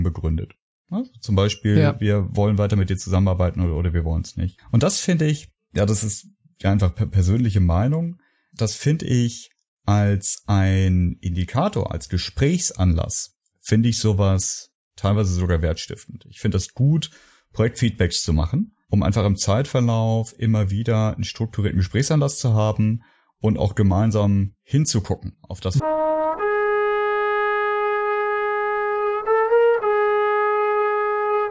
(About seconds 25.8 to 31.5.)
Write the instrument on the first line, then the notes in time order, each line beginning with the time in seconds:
trombone
25.80 D#4
26.38 G#4
29.25 A4
29.49 A#4
29.81 G#4